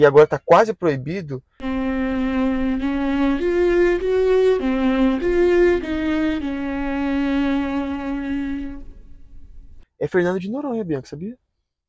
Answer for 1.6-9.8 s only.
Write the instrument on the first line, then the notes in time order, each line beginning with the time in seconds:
viola
1.60 C4
2.80 C#4
3.39 F4
4.00 F#4
4.59 C4
5.21 F4
5.81 D#4
6.40 C#4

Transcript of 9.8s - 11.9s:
é Fernando de Noronha, Bianca, sabia?